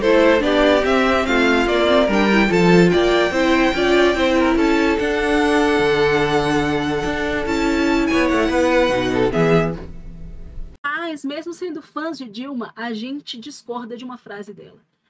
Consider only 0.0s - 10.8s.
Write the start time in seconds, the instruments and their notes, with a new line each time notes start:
0.00 cello A3, viola E4, violin A4 C5
0.39 cello B3, viola D4, violin G4 D5
0.83 viola C4, cello C4, violin E5
1.26 cello A3, violin F4 F5
1.66 cello A#3, viola A#3, violin D5
1.86 viola C4
2.05 cello G3, viola D4, violin A#4
2.13 violin G5
2.31 viola E4
2.48 cello F3, viola F4, violin A4 A5
2.89 cello A#3, violin D5 G5
3.30 cello C4, viola E4, violin C5
3.74 cello C#4, viola F4, violin D5
4.15 cello C4, viola E4, violin C5
4.38 violin A#4
4.55 cello C#4, violin A4 A5
4.98 viola D4, cello D4, violin F#5
5.79 cello D3
7.04 cello D4
7.46 cello C#4, viola E4, violin A5
8.06 cello B3, violin C#5 G#5
8.28 cello A3, violin F#5
8.48 cello B3, violin B4
8.89 cello B2, viola D#4
9.13 violin A4
9.31 cello E3, viola B3, violin G#4 E5